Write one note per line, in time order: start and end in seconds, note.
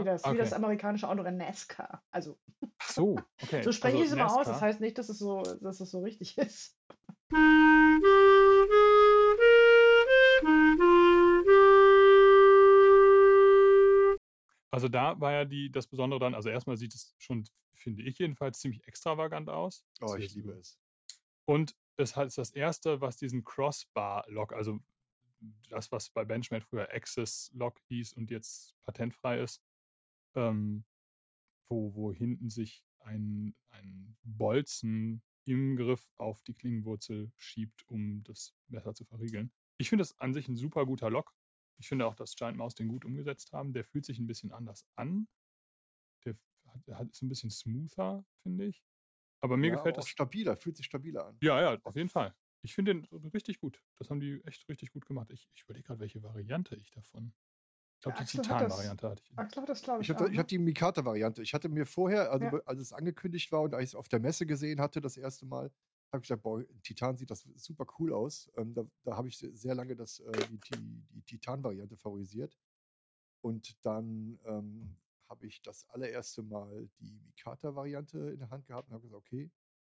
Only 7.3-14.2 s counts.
7.32 8.01 D#4
8.01 8.67 G4
8.67 9.36 G#4
9.37 10.06 A#4
10.06 10.40 C5
10.42 10.76 D#4
10.76 11.44 F4
11.44 14.17 G4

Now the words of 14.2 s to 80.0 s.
Also da war ja die, das Besondere dann, also erstmal sieht es schon, finde ich jedenfalls, ziemlich extravagant aus. Oh, ich liebe es. Und es ist das erste, was diesen Crossbar-Lock, also das, was bei Benchmade früher Access-Lock hieß und jetzt patentfrei ist, ähm, wo, wo hinten sich ein, ein Bolzen im Griff auf die Klingenwurzel schiebt, um das Messer zu verriegeln. Ich finde das an sich ein super guter Lock. Ich finde auch, dass Giant Mouse den gut umgesetzt haben. Der fühlt sich ein bisschen anders an. Der hat, hat, ist ein bisschen smoother, finde ich. Aber mir ja, gefällt das. stabiler, fühlt sich stabiler an. Ja, ja, auf jeden Fall. Ich finde den richtig gut. Das haben die echt richtig gut gemacht. Ich, ich überlege gerade, welche Variante ich davon. Ich glaube, die Titan-Variante hatte ich. Axel hat das, glaube ich. Ich hatte, ich hatte die Mikata-Variante. Ich hatte mir vorher, also ja. als es angekündigt war und als ich es auf der Messe gesehen hatte, das erste Mal, habe ich gesagt, boah, Titan sieht das super cool aus. Ähm, da da habe ich sehr lange das, äh, die, die, die Titan-Variante favorisiert. Und dann ähm, habe ich das allererste Mal die Mikata-Variante in der Hand gehabt und habe gesagt, okay,